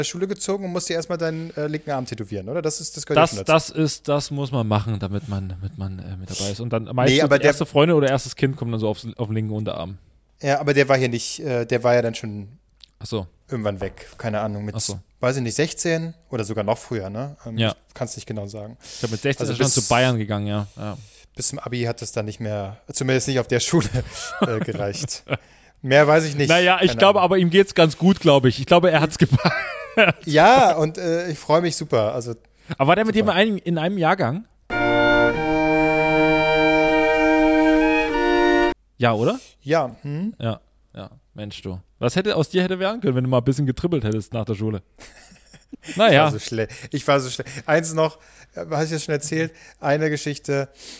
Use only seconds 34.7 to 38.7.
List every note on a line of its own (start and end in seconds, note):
34.70 35.33 A#2
34.70 35.34 D4
34.70 38.72 A#4
34.70 35.32 F5
35.34 36.87 D#3
35.34 38.13 D#4
35.34 37.79 G5
36.87 38.09 D#4
37.79 38.10 G#5
38.09 38.71 D4
38.09 38.72 F4
38.09 38.72 A#5